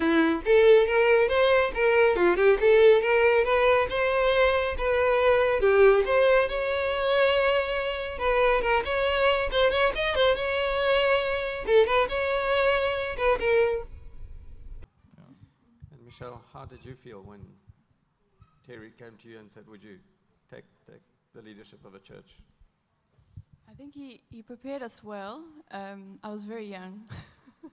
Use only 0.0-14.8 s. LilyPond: \new Staff \with { instrumentName = "violin" } { \time 4/4 \tempo 4 = 139 e'4 a'4 ais'4 c''4 | ais'4 f'8 g'8 a'4 ais'4 | b'4 c''2 b'4~ | b'4 g'4 c''4 cis''4~ |
cis''2. b'4 | ais'8 cis''4. c''8 cis''8 dis''8 c''8 | cis''2. a'8 b'8 | cis''2~ cis''8 b'8 ais'4 | }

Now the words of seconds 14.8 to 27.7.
Yeah. And Michelle, how did you feel when Terry came to you and said, Would you take, take the leadership of a church? I think he, he prepared us well. Um, I was very young.